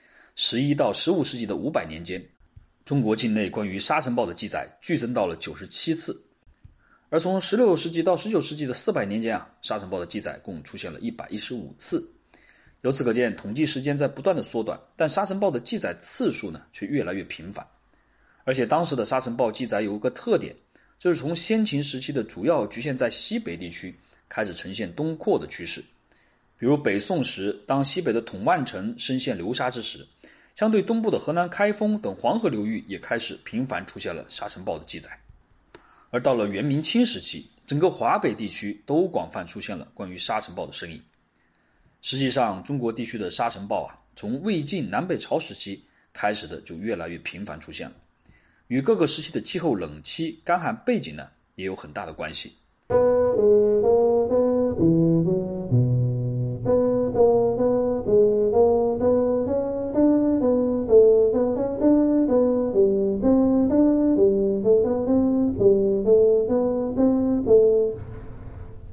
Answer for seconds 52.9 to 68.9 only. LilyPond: \new Staff \with { instrumentName = "tuba" } { \time 4/4 \tempo 4 = 128 b4 gis4 ais4 b4 | e4 fis4 b,2 | b4 ais4 b4 gis4 | ais4 b4 cis'4 d'4 |
b4 a4 b8 cis'8 d'4 | b4 g4 c'4 d'4 | g4 a8 b8 c'4 g4 | a4 b4 c'4 a4 | }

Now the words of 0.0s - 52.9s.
十一到十五世纪的五百年间，中国境内关于沙尘暴的记载剧增到了九十七次。而从十六世纪到十九世纪的四百年间啊，沙尘暴的记载共出现了一百一十五次。由此可见，统计时间在不断的缩短，但沙尘暴的记载次数呢却越来越频繁。而且当时的沙尘暴记载有一个特点，就是从先秦时期的主要局限在西北地区，开始呈现东扩的趋势。比如北宋时，当西北的统万城深陷流沙之时，相对东部的河南开封等黄河流域也开始频繁出现了沙尘暴的记载。而到了元明清时期，整个华北地区都广泛出现了关于沙尘暴的声音。实际上，中国地区的沙尘暴啊，从魏晋南北朝时期开始的就越来越频繁出现了，与各个时期的气候冷期、干旱背景呢也有很大的关系。